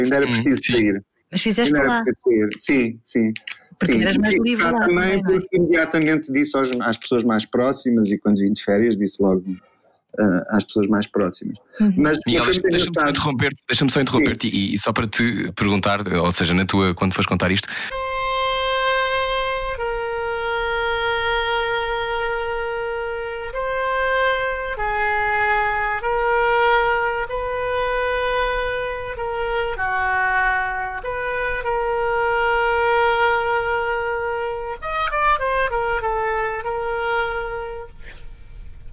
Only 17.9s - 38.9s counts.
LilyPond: \new Staff \with { instrumentName = "oboe" } { \time 4/4 \tempo 4 = 96 c''2. ais'4~ | ais'1~ | ais'4 c''2 gis'4~ | gis'4 ais'2 b'4~ |
b'2 ais'4 fis'4~ | fis'4 b'4 ais'2~ | ais'2. dis''8 d''8 | c''8 ais'8 a'4 ais'2 | }